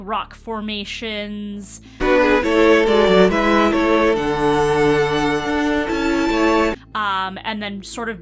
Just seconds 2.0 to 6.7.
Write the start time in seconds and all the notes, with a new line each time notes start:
2.00 B3 D4 F#4 B4
2.21 G#4
2.42 A3 E4 A4 C#5
2.86 G#3 F#4 D5
3.07 F#3
3.29 G#3 E4 B4 E5
3.70 A3 A4 C#5
4.14 D3 D4 F#5
5.45 D4
5.87 C#4 E4 A5
6.29 A3 C#5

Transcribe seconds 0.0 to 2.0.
rock formations.